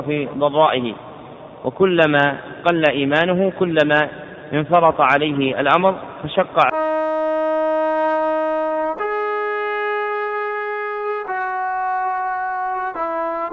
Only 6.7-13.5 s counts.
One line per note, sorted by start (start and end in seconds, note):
6.70 8.96 D#4
8.99 11.25 G#4
11.27 12.95 F#4
12.95 13.51 E4